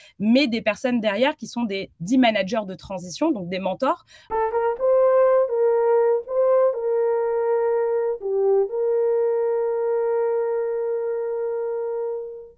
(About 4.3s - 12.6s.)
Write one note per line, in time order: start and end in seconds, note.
4.30 4.52 A4
4.52 4.76 A#4
4.79 5.48 C5
5.48 6.22 A#4
6.26 6.73 C5
6.73 8.19 A#4
8.20 8.69 G4
8.69 12.58 A#4